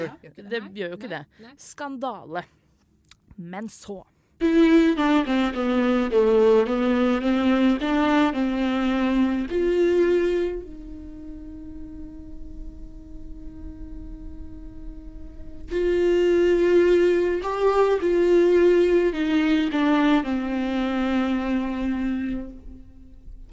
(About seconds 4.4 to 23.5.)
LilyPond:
\new Staff \with { instrumentName = "viola" } { \time 4/4 \tempo 4 = 106 e'4 d'8 c'8 b4 a4 | b4 c'4 d'4 c'4~ | c'4 f'2 dis'4~ | dis'1~ |
dis'1 | f'2. g'4 | f'2 dis'4 d'4 | c'1 | }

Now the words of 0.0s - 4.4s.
Ja, det. Det gjør jo ikke det. Skandale. Men så